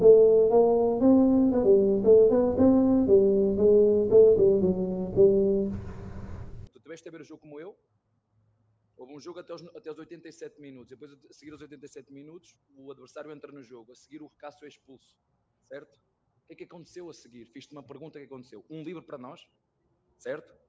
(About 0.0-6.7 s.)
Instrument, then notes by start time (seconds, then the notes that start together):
tuba
0.00 A3
0.50 A#3
1.00 C4
1.52 B3
1.63 G3
2.04 A3
2.30 B3
2.57 C4
3.07 G3
3.57 G#3
4.10 A3
4.37 G3
4.61 F#3
5.15 G3